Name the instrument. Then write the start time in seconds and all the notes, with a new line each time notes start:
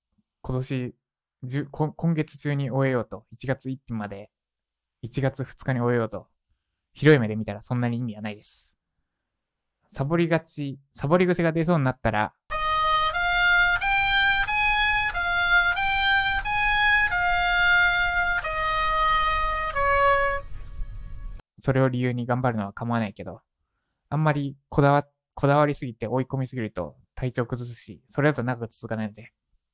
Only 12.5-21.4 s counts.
oboe
12.50 D#5
13.13 F5
13.80 G5
14.47 G#5
15.13 F5
15.75 G5
16.44 G#5
17.10 F5
18.43 D#5
19.73 C#5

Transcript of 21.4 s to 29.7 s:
それを理由に頑張るのは構わないけど、あんまりこだわ、こだわりすぎて追い込みすぎると体調崩すし、それだと長く続かないので、